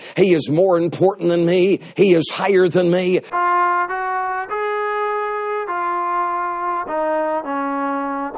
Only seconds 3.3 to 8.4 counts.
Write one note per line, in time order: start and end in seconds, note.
3.31 3.89 F4
3.89 4.48 F#4
4.49 5.67 G#4
5.67 6.86 F4
6.87 7.44 D#4
7.44 8.33 C#4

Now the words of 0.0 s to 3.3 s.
He is more important than me. He is higher than me.